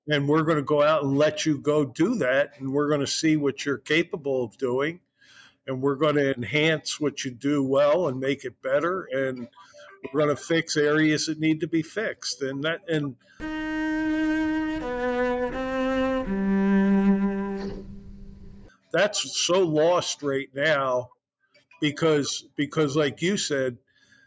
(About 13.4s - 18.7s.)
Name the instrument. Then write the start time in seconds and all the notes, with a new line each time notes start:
cello
13.40 D#4
14.81 B3
15.53 C4
16.26 G3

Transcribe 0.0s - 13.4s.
And we're going to go out and let you go do that, and we're going to see what you're capable of doing, and we're going to enhance what you do well and make it better. And we're going to fix areas that need to be fixed, and that and